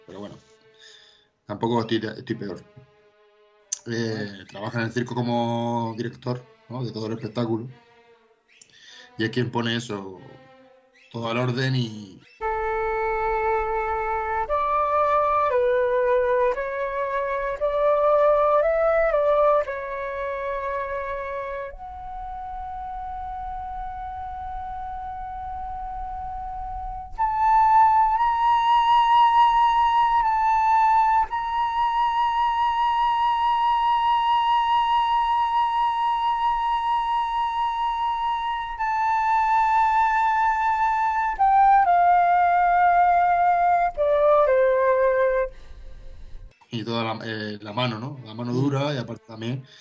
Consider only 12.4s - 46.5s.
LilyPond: \new Staff \with { instrumentName = "flute" } { \time 4/4 \tempo 4 = 58 a'2 d''4 b'4 | cis''4 d''4 e''8 d''8 cis''4~ | cis''4 fis''2.~ | fis''2~ fis''16 a''4 ais''8.~ |
ais''4~ ais''16 a''4 ais''4.~ ais''16~ | ais''1~ | ais''4. a''2~ a''8 | g''8 f''2 d''8 c''4 | }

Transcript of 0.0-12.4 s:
Pero bueno, tampoco estoy, estoy peor. Eh, trabaja en el circo como director ¿no? de todo el espectáculo. Y es quien pone eso, todo al orden y,